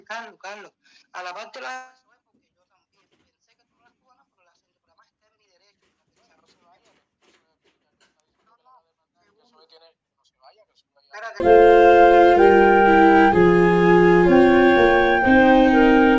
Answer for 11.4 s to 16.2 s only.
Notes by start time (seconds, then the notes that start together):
11.40 A3 F4 C5 F5
12.36 G3 A#4 G5
12.86 E4
13.31 F3 F4 G#4 G#5
14.25 C4 C#5 G5
14.77 A#3
15.22 C4 D#4 C5
15.72 A#4